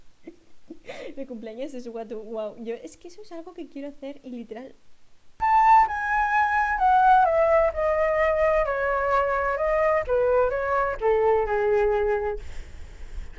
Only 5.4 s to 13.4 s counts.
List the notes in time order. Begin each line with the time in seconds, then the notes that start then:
5.40 A5
5.87 G#5
6.78 F#5
7.25 E5
7.73 D#5
8.65 C#5
9.57 D#5
10.07 B4
10.49 C#5
11.00 A4
11.46 G#4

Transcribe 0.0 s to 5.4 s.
El cumpleaños de su gato, wow. Yo, es que eso es algo que quiero hacer y literal.